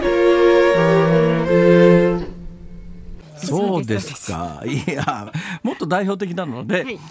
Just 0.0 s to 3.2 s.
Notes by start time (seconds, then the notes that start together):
0.00 F4 A#4 C#5
0.07 A#3
0.73 E3 G4
1.11 A#3
1.44 F3 F4 A4 C5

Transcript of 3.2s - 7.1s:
そうですすか。いや、もっと代表的なので、はい。